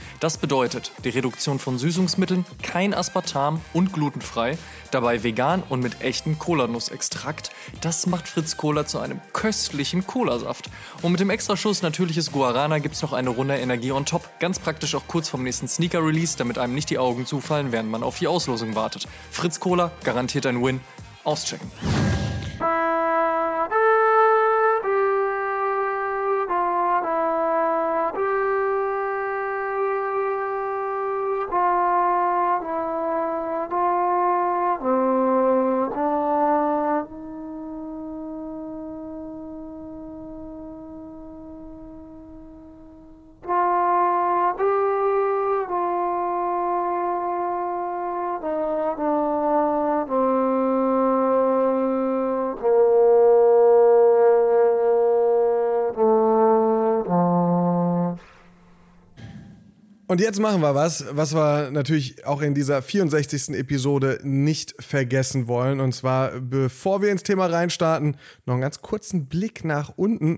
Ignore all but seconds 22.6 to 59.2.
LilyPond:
\new Staff \with { instrumentName = "trombone" } { \time 4/4 \tempo 4 = 54 e'4 a'4 g'4. f'8 | e'4 g'2. | f'4 e'4 f'4 c'4 | d'4 dis'2.~ |
dis'2~ dis'8. f'4 g'16~ | g'8. f'2~ f'8 dis'8 d'16~ | d'8. c'2~ c'16 ais4~ | ais2 a4 f4 | }